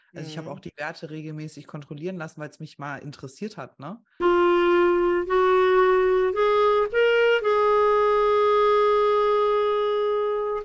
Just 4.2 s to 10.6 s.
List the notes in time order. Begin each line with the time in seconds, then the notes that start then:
4.20 F4
5.26 F#4
6.33 G#4
6.92 A#4
7.41 G#4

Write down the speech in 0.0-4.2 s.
Also ich habe Mhm. auch die Werte regelmäßig kontrollieren lassen, weil es mich mal interessiert hat, ne?